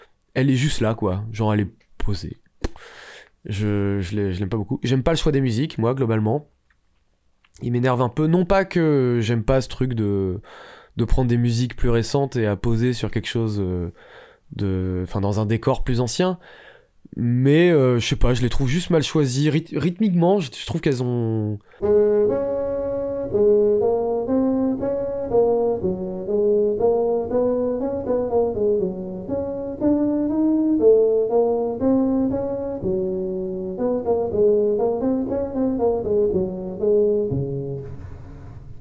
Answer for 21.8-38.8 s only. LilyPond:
\new Staff \with { instrumentName = "tuba" } { \time 4/4 \tempo 4 = 120 gis4 cis'2 gis4 | ais4 c'4 cis'4 ais4 | fis4 gis4 ais4 b4 | cis'8 b8 ais8 gis8 fis4 cis'4 |
d'4 dis'4 a4 ais4 | c'4 cis'4 fis2 | b8 ais8 gis4 ais8 c'8 cis'8 c'8 | ais8 gis8 fis4 gis4 cis4 | }